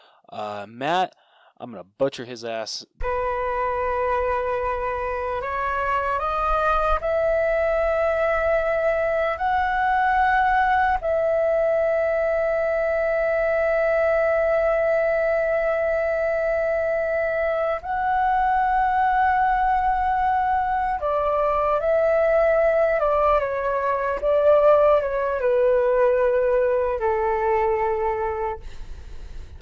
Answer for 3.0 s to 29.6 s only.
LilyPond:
\new Staff \with { instrumentName = "flute" } { \time 4/4 \tempo 4 = 75 b'2. cis''4 | dis''4 e''2. | fis''2 e''2~ | e''1~ |
e''2~ e''8 fis''4.~ | fis''2~ fis''8 d''4 e''8~ | e''4 d''8 cis''4 d''4 cis''8 | b'2 a'2 | }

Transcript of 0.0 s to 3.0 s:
uh Matt I'm going to butcher his ass